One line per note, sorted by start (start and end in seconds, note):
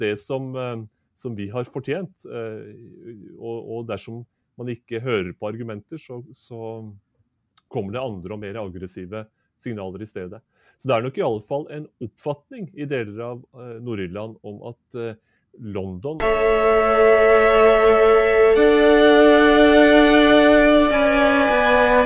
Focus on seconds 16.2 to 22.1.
16.20 18.56 A3
16.20 20.91 A4
16.20 18.55 C#5
16.20 18.55 E5
18.55 20.90 D4
18.55 22.06 D5
18.55 20.90 F#5
20.90 21.48 C#4
20.90 22.06 B4
20.90 22.06 G#5
21.49 22.06 B3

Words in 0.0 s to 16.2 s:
det som, eh, som, vi har fortjent. Eh, og, og, dersom man ikke hører på argumenter, så, så kommer det andre og mer aggressive signaler i stedet. Så det er nok i alle fall en oppfatning i deler av uh, Nord-Irland om at London